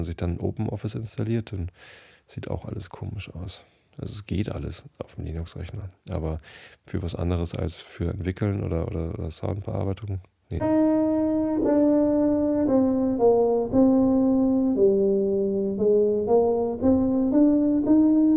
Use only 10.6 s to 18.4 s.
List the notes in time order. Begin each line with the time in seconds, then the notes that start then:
10.60 D#4
11.63 D4
12.67 C4
13.19 A#3
13.72 C4
14.75 G3
15.77 G#3
16.27 A#3
16.82 C4
17.31 D4
17.86 D#4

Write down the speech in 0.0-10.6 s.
sich dann OpenOffice installiert, dann sieht auch alles komisch aus. Also es geht alles auf dem Linux-Rechner. Aber für was anderes als für Entwickeln oder, oder, oder Soundbearbeitung, nee,